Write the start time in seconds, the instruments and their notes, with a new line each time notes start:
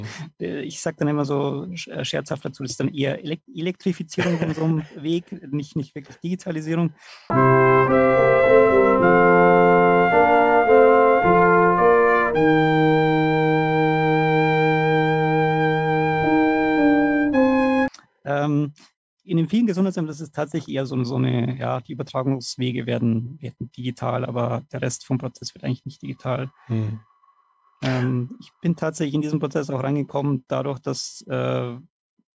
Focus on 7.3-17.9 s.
7.30 tuba C3, trombone E4, horn G4, trumpet C5
7.86 tuba C4, trombone G4, horn C5, trumpet E5
8.16 tuba A#3
8.45 tuba A3, trombone C4
8.70 tuba G3, horn A#4
8.99 tuba F3, horn A4, trumpet F5
10.10 tuba A#3, trombone D4, horn A#4
10.65 tuba A3, trombone C4, horn C5
11.21 tuba F3, trombone F4, horn A4
11.76 tuba A#3, horn A#4, trumpet D5
12.33 tuba D#3, trombone D#4, trumpet G5
16.22 tuba D#4
16.77 tuba D4
17.32 tuba C4, horn C5, trumpet G#5